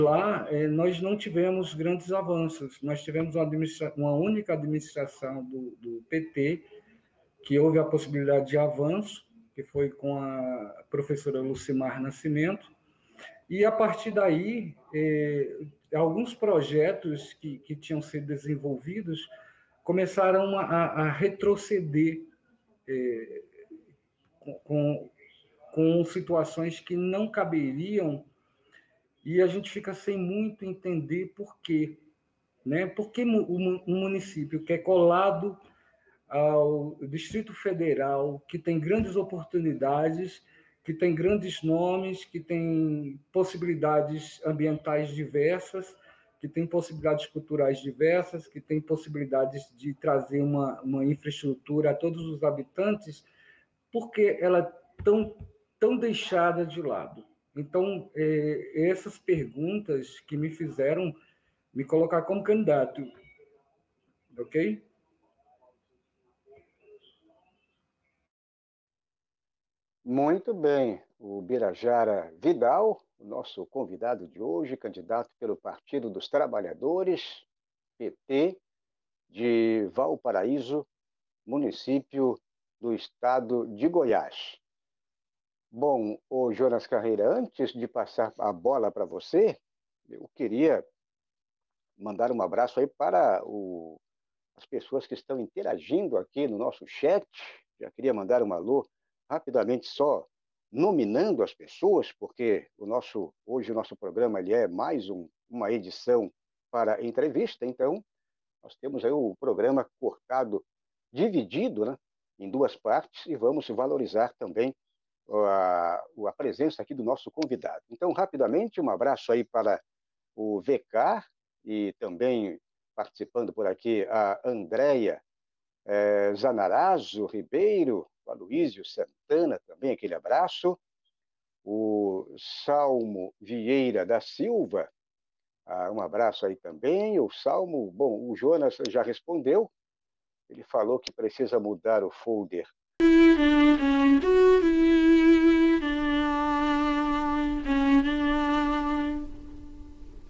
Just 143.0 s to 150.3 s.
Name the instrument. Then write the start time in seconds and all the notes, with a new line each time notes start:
viola
143.00 E4
143.36 D4
143.78 C#4
144.22 F#4
144.61 E4
145.80 D4
147.65 C#4
148.03 D4